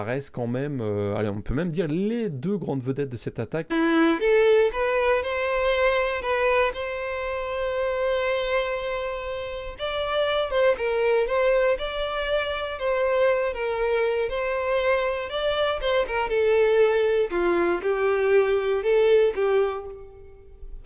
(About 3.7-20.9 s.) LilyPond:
\new Staff \with { instrumentName = "violin" } { \time 4/4 \tempo 4 = 119 e'4 a'4 b'4 c''4~ | c''4 b'4 c''2~ | c''1 | d''4. c''8 ais'4 c''4 |
d''2 c''4. ais'8~ | ais'4 c''2 d''4 | c''8 ais'8 a'2 f'4 | g'2 a'4 g'4 | }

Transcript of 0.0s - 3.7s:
reste quand même, allez, on peut même dire les deux grandes vedettes de cette attaque,